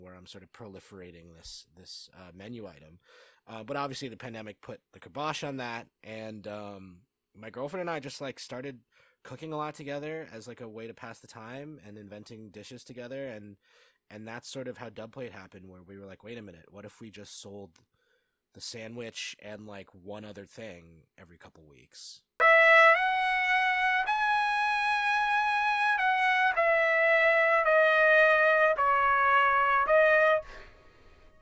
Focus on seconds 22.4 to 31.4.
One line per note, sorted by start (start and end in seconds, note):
22.40 22.95 E5
22.95 24.05 F#5
24.06 25.98 G#5
25.98 26.53 F#5
26.56 27.64 E5
27.64 28.75 D#5
28.77 29.87 C#5
29.87 30.42 D#5